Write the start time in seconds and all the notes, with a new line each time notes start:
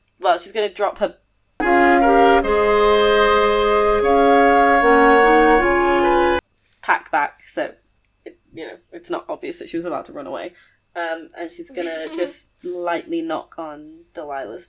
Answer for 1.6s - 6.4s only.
1.60 C#4 F4 G#4 F5
2.01 G4 A#4
2.41 G#3 G#4 C5 D#5
4.01 C#4 C#5 F5
4.80 A#3 C#4 F#5
5.23 D#4
5.58 C#3 F4 G#5
6.02 B4